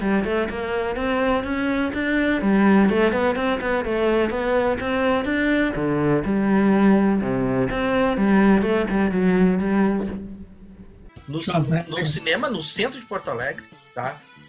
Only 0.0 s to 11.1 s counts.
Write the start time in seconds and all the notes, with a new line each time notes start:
0.00 G3
0.24 A3
0.49 A#3
0.96 C4
1.44 C#4
1.93 D4
2.41 G3
2.89 A3
3.12 B3
3.35 C4
3.60 B3
3.84 A3
4.30 B3
4.80 C4
5.24 D4
5.75 D3
6.24 G3
7.21 C3
7.70 C4
8.17 G3
8.62 A3
8.90 G3
9.11 F#3
9.58 G3